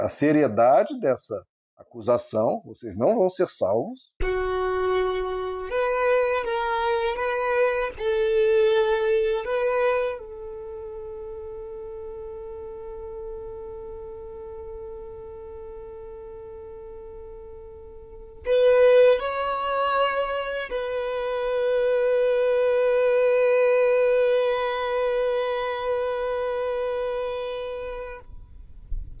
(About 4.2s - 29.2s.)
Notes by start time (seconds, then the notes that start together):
4.22 F#4
5.70 B4
6.44 A#4
7.16 B4
7.98 A4
9.45 B4
10.18 A4
18.45 B4
19.19 C#5
20.70 B4